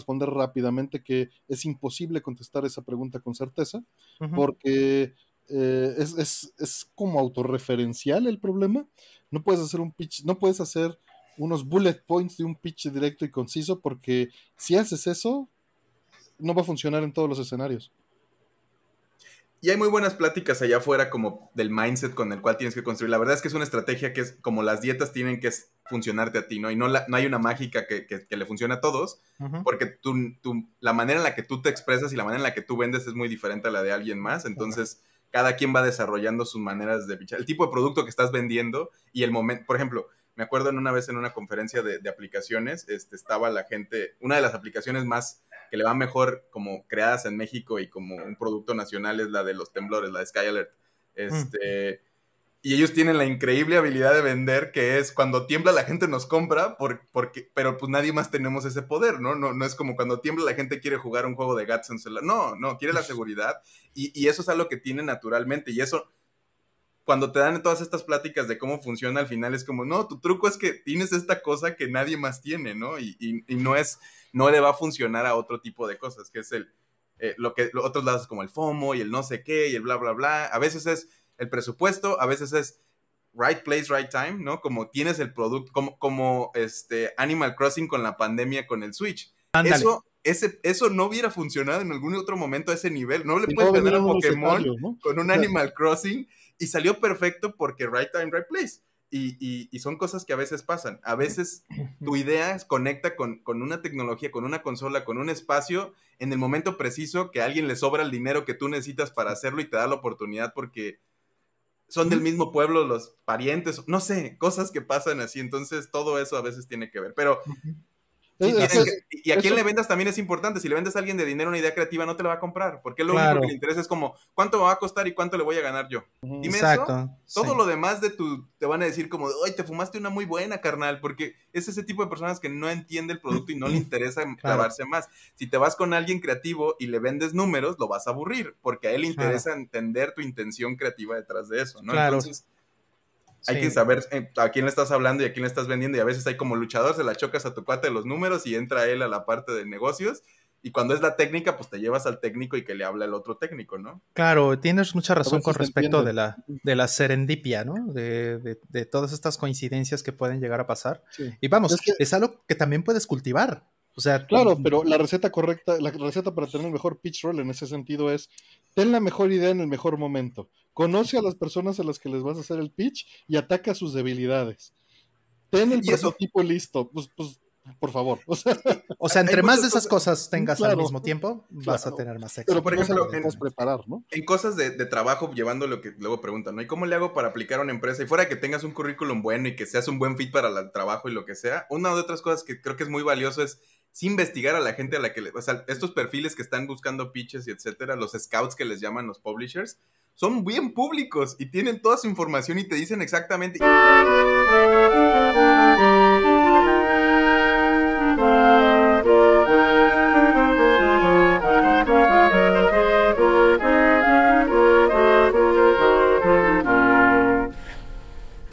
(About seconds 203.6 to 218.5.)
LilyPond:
<<
  \new Staff \with { instrumentName = "flute" } { \time 4/4 \tempo 4 = 138 d''2 e''4 fis''4 | g''4 ais''4 a''4 g''4~ | g''2~ g''8 f''4 dis''8~ | dis''8 d''4 g''2~ g''8 |
gis''2 fis''4 f''4 | dis''2 cis''4 dis''4 | f''4 cis''4 dis''4 cis''8 c''8~ | c''2 ais'2 | }
  \new Staff \with { instrumentName = "oboe" } { \time 4/4 a'4 b'8 d''4 cis''8 d''4~ | d''2~ d''8. c''16 ais'4~ | ais'2~ ais'8 c''4.~ | c''8 ais'2. c''8~ |
c''4 cis''4 ais'8 c''8 cis''4~ | cis''8 c''16 ais'16 c''4 ais'4 gis'4~ | gis'4 ais'4 c''4 ais'4~ | ais'4 a'4 f'2 | }
  \new Staff \with { instrumentName = "clarinet" } { \time 4/4 fis'2 a'2 | d'4 g'4. f'4 dis'8~ | dis'2 d'8 c'4.~ | c'8 f'4 dis'2~ dis'8~ |
dis'8 f'4. dis'4 cis'8 f'8 | ais'4 gis'4 f'4 dis'4 | cis'8 dis'8 f'4 fis'4 f'4 | fis'4 f'8 dis'8 cis'2 | }
  \new Staff \with { instrumentName = "bassoon" } { \time 4/4 d'8 cis'8 b4 a4 d'8 c'8 | ais8 a8 g4 d'4 dis'4~ | dis'2~ dis'8 a4.~ | a8 ais4 dis4 dis'8 d'8 c'8 |
ais8 gis8 f4 dis8 gis8 ais8 gis8 | fis4 gis4 ais4 c'4 | cis'4 ais4 a4 ais4 | dis4 f4 ais,2 | }
>>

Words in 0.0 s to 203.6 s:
responder rápidamente que es imposible contestar esa pregunta con certeza, porque eh, es, como autorreferencial el problema. No puedes hacer un pitch, no puedes hacer unos bullet points de un pitch directo y conciso, porque si haces eso, no va a funcionar en todos los escenarios. Y hay muy buenas pláticas allá afuera como del mindset con el cual tienes que construir. La verdad es que es una estrategia que es como las dietas tienen que funcionarte a ti, ¿no? Y no, no hay una mágica que, le funcione a todos, porque tú, la manera en la que tú te expresas y la manera en la que tú vendes es muy diferente a la de alguien más. Entonces, cada quien va desarrollando sus maneras de pichar. El tipo de producto que estás vendiendo y el momento, por ejemplo, me acuerdo en una vez en una conferencia de, de aplicaciones, este, estaba la gente, una de las aplicaciones más que le va mejor como creadas en México y como un producto nacional es la de los temblores, la de Sky Alert. Este, Y ellos tienen la increíble habilidad de vender que es cuando tiembla la gente nos compra, porque, pero pues nadie más tenemos ese poder, ¿no? ¿no? No es como cuando tiembla la gente quiere jugar un juego de Gats en celular. No, no, quiere la seguridad y, y eso es algo que tiene naturalmente y eso cuando te dan todas estas pláticas de cómo funciona al final es como, no, tu truco es que tienes esta cosa que nadie más tiene, ¿no? Y, no es, no le va a funcionar a otro tipo de cosas, que es el, eh, lo que otros lados como el FOMO y el no sé qué y el bla, bla, bla. A veces es el presupuesto, a veces es right place, right time, ¿no? Como tienes el producto, como, como este Animal Crossing con la pandemia con el Switch. Eso ese, eso no hubiera funcionado en algún otro momento a ese nivel. No le puedes vender a Pokémon con un Animal Crossing y salió perfecto porque right time, right place. Y, y, son cosas que a veces pasan. A veces tu idea conecta con, con, una tecnología, con una consola, con un espacio en el momento preciso que a alguien le sobra el dinero que tú necesitas para hacerlo y te da la oportunidad porque son del mismo pueblo los parientes, no sé, cosas que pasan así. Entonces todo eso a veces tiene que ver. Pero y a quién le vendas también es importante. Si le vendes a alguien de dinero una idea creativa, no te la va a comprar. Porque lo único que le interesa es como, ¿cuánto va a costar y cuánto le voy a ganar yo? Dime eso. Todo lo demás de tu, te van a decir como, ay, te fumaste una muy buena, carnal. Porque es ese tipo de personas que no entiende el producto y no le interesa clavarse más. Si te vas con alguien creativo y le vendes números, lo vas a aburrir. Porque a él le interesa entender tu intención creativa detrás de eso, ¿no? Entonces hay que saber eh, a quién le estás hablando y a quién le estás vendiendo. Y a veces hay como luchador, se la chocas a tu cuate de los números y entra él a la parte de negocios. Y cuando es la técnica, pues te llevas al técnico y que le habla el otro técnico, ¿no? Claro, tienes mucha razón con respecto de la, de la serendipia, ¿no? De, de, todas estas coincidencias que pueden llegar a pasar. Y vamos, es, algo que también puedes cultivar. O sea, claro, pero la receta correcta, la receta para tener un mejor pitch roll en ese sentido es ten la mejor idea en el mejor momento. Conoce a las personas a las que les vas a hacer el pitch y ataca sus debilidades. Ten el prototipo listo. Pues, pues por favor. O sea, entre más de esas cosas tengas al mismo tiempo, vas a tener más éxito. Pero por ejemplo, en, preparar, ¿no? en cosas de, trabajo, llevando lo que luego preguntan, ¿no? ¿Y cómo le hago para aplicar a una empresa? Y fuera que tengas un currículum bueno y que seas un buen fit para el trabajo y lo que sea, una de otras cosas que creo que es muy valioso es investigar a la gente a la que le, o sea, estos perfiles que están buscando pitches y etcétera, los scouts que les llaman los publishers, son bien públicos y tienen toda su información y te dicen exactamente,